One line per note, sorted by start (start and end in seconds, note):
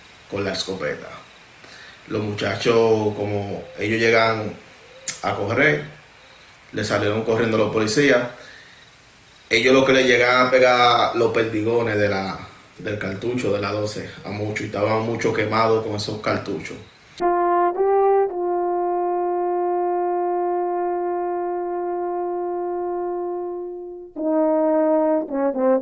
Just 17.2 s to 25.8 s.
17.20 17.75 F4
17.75 18.29 G4
18.29 24.12 F4
24.16 25.27 D#4
25.28 25.53 C#4
25.53 25.81 C4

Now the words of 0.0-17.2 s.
con la escopeta. Los muchachos, como ellos llegan a correr, le salieron corriendo los policías. Ellos lo que le llegan a pegar los perdigones de la, del cartucho de la 12 a mucho y estaban mucho quemados con esos cartuchos.